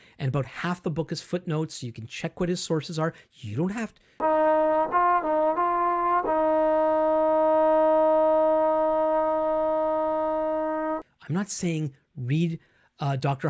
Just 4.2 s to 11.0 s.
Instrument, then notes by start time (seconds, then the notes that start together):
trombone
4.20 D#4
4.91 F4
5.22 D#4
5.55 F4
6.25 D#4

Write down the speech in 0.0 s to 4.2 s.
And about half the book is footnotes. So you can check what his sources are. You don't have to,